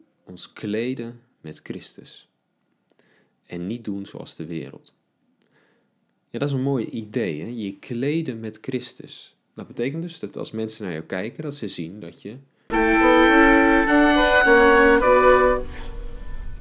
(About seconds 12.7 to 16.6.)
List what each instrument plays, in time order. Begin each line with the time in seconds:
12.70 bassoon A3, viola E4, oboe A4 G5
13.00 bassoon B3
13.27 bassoon C#4
13.86 viola D4, bassoon D4, oboe F#5
14.15 oboe B4
14.43 bassoon A#3, viola C#4, oboe C#5
14.99 bassoon B3, viola F#4, oboe B4 D5